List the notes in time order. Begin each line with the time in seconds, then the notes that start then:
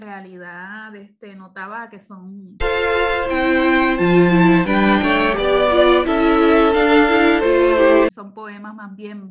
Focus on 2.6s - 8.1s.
2.60 F4 A4 C5 F5
3.29 C4 E4 G5
3.97 F3 F4 A5
4.30 E4
4.65 G3 D4 B4 G5
5.03 A3 C#5
5.32 B3 G4 D5
5.40 D5
5.71 F4
6.04 C#4 E4 A4 E5
6.72 D4 F5
7.08 E4
7.40 A3 F4 C5
7.77 E4 G4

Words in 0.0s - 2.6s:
realidad este, notaba que son,